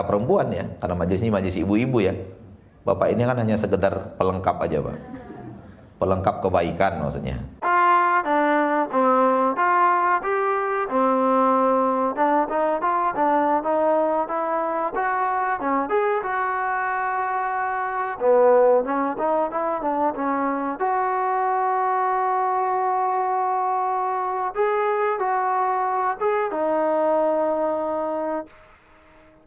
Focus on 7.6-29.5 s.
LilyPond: \new Staff \with { instrumentName = "trombone" } { \time 4/4 \tempo 4 = 92 f'4 d'4 c'4 f'4 | g'4 c'2 d'8 dis'8 | f'8 d'8. dis'4 e'4 fis'8.~ | fis'16 cis'8 gis'8 fis'2~ fis'8.~ |
fis'16 b4 cis'8 dis'8 e'8 d'8 cis'8.~ | cis'16 fis'2.~ fis'8.~ | fis'2 gis'4 fis'4~ | fis'8 gis'8 dis'2. | }